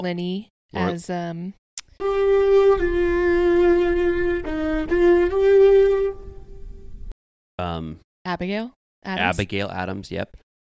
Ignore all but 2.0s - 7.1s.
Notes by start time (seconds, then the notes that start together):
2.00 G4
2.79 F4
4.45 D#4
4.89 F4
5.30 G4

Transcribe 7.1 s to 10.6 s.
um, Abigail Adams. Abigail Adams. Yep.